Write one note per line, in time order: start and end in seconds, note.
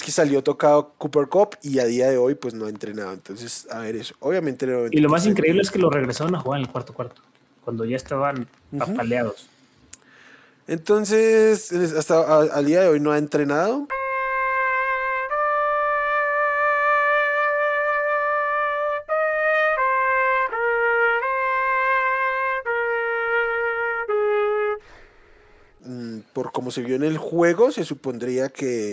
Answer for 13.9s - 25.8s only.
13.90 15.30 C5
15.30 19.05 D5
19.08 19.76 D#5
19.76 20.48 C5
20.52 21.21 A#4
21.21 22.64 C5
22.65 24.08 A#4
24.08 24.79 G#4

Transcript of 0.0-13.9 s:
que salió tocado Cooper Cup y a día de hoy pues no ha entrenado. Entonces, a ver eso. Obviamente... Y lo más increíble es que lo regresaron a jugar en el cuarto cuarto, cuando ya estaban apaleados. Entonces, hasta al día de hoy no ha entrenado.